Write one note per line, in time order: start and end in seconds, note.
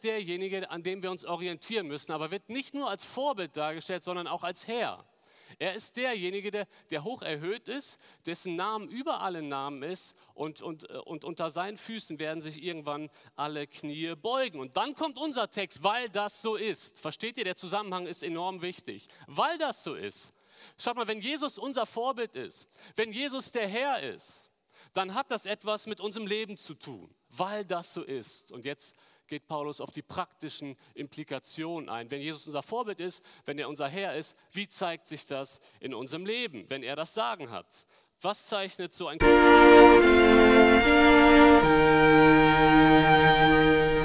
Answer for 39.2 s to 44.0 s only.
39.20 40.02 A#3
39.20 40.01 D4
39.20 40.80 F4
39.20 40.00 A#4
40.00 40.80 A3
40.00 40.82 C4
40.00 41.62 F5
40.80 41.62 A#3
40.80 41.63 D4
40.80 44.04 A#4
41.62 44.04 D#3
41.62 44.04 D#4
41.62 44.04 G5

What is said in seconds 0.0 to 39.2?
derjenige, an dem wir uns orientieren müssen, aber wird nicht nur als Vorbild dargestellt, sondern auch als Herr. Er ist derjenige, der, der hoch erhöht ist, dessen Namen über allen Namen ist und, und, äh, und unter seinen Füßen werden sich irgendwann alle Knie beugen. Und dann kommt unser Text, weil das so ist. Versteht ihr, der Zusammenhang ist enorm wichtig. Weil das so ist. Schaut mal, wenn Jesus unser Vorbild ist, wenn Jesus der Herr ist, dann hat das etwas mit unserem Leben zu tun, weil das so ist. Und jetzt geht Paulus auf die praktischen Implikationen ein. Wenn Jesus unser Vorbild ist, wenn er unser Herr ist, wie zeigt sich das in unserem Leben, wenn er das Sagen hat? Was zeichnet so ein